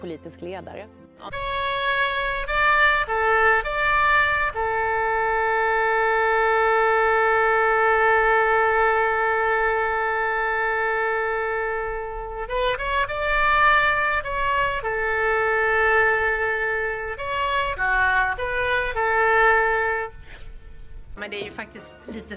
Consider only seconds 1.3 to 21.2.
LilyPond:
\new Staff \with { instrumentName = "oboe" } { \time 4/4 \tempo 4 = 102 cis''2 d''4 a'4 | d''4. a'2~ a'8~ | a'1~ | a'1~ |
a'2. b'8 cis''8 | d''2 cis''4 a'4~ | a'2. cis''4 | fis'4 b'4 a'2 | }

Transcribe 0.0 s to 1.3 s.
politisk ledare. Ja,